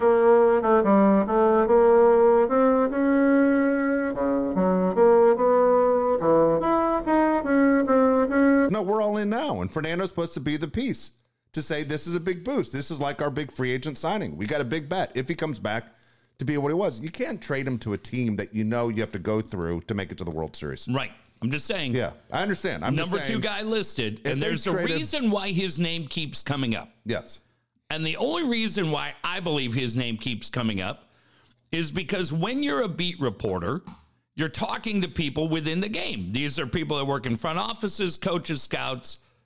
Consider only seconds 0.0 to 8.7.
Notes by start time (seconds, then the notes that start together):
0.00 A#3
0.62 A3
0.83 G3
1.26 A3
1.66 A#3
2.48 C4
2.90 C#4
4.14 C#3
4.54 F#3
4.94 A#3
5.35 B3
6.20 E3
6.60 E4
7.06 D#4
7.43 C#4
7.86 C4
8.28 C#4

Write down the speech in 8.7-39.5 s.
No, we're all in now, and Fernando's supposed to be the piece to say this is a big boost. This is like our big free agent signing. We got a big bet if he comes back to be what he was. You can't trade him to a team that you know you have to go through to make it to the World Series. Right. I'm just saying. Yeah, I understand. I'm just Number two guy listed, and there's a traded- reason why his name keeps coming up. Yes. And the only reason why I believe his name keeps coming up is because when you're a beat reporter, you're talking to people within the game. These are people that work in front offices, coaches, scouts,